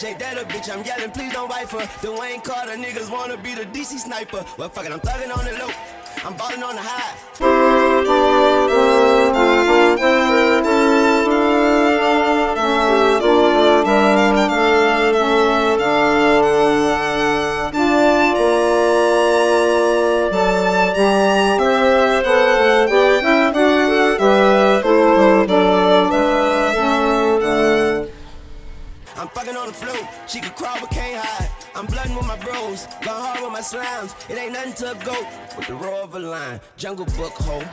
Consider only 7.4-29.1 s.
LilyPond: <<
  \new Staff \with { instrumentName = "violin" } { \time 4/4 \tempo 4 = 93 c''4 d''4 e''4 f''4 | g''4 a''4 f''2 | e''4 d''4 e''8 f''16 g''16 f''4 | e''4 f''4 fis''2 |
a''4 ais''2. | a''4 ais''4 e''4 fis''4 | g''4 fis''4 e''4 c''4 | d''4 e''2 fis''4 | }
  \new Staff \with { instrumentName = "clarinet" } { \time 4/4 g'2. f'4 | c''8 ais'8 a'2.~ | a'8 g'8 f'4 ais'4 a'4~ | a'1 |
d''1~ | d''2 c''2 | d''8 e''8 d''8 a'8 b'4 e'4 | a'4 b'4 a'2 | }
  \new Staff \with { instrumentName = "saxophone" } { \time 4/4 e'4 d'4 c'4. d'8 | e'2. d'4 | cis'4 d'2. | cis'4 d'2. |
f'1 | a'4 g'2 a'4 | g'8 e'8 fis'4 g'4 a'4 | d'2 cis'4 a4 | }
  \new Staff \with { instrumentName = "bassoon" } { \time 4/4 c'4 b4 ais4 a8 ais8 | c'4 cis'4 d'2 | a4 ais8 a8 g4 a4~ | a4 d2. |
d'4 ais2. | fis4 g4 c'4 b8 a8 | b8 cis'8 d'4 g4 a8 g8 | fis4 gis4 a4 d4 | }
>>